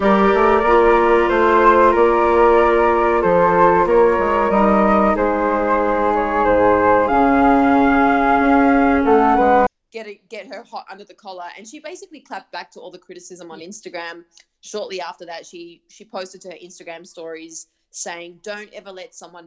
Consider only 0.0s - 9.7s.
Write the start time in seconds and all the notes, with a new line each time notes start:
0.00 G3 G4 A#4 D5
0.34 A3
0.62 A#3 F4
1.28 A3 C5
1.91 A#3 A#4 D5
3.21 F3 A4 C5
3.85 A#3 A#4 C#5
4.18 G#3
4.49 G3 D#4 D#5
5.15 G#3 G#4 C5
6.15 C#5
6.44 G#2 C5
7.07 C#3 C#4 F5
8.39 C#4
9.03 A3 A4 F#5
9.36 G#3 B4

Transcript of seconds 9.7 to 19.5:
get it, get her hot under the collar and she basically clapped back to all the criticism on Instagram. Shortly after that, she she posted to her Instagram stories saying, Don't ever let someone